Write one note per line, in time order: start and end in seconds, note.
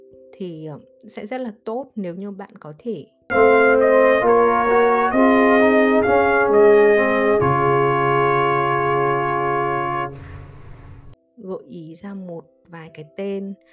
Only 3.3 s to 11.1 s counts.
3.30 4.21 A3
3.30 4.20 C4
3.30 4.22 C5
3.30 3.75 F5
3.80 4.26 D#5
4.20 5.12 A#3
4.20 4.66 F4
4.20 5.14 A#4
4.27 5.11 C#5
4.69 5.15 F#4
5.11 6.03 C4
5.11 5.60 F4
5.11 10.14 G#4
5.11 6.02 D#5
5.60 6.05 D#4
6.02 6.95 C#4
6.02 6.47 C#4
6.02 6.48 F5
6.47 7.38 G#3
6.47 7.40 D#5
6.95 7.39 C4
7.39 10.13 C#3
7.39 10.12 F4
7.39 10.13 C#5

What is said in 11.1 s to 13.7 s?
gợi ý ra một vài cái tên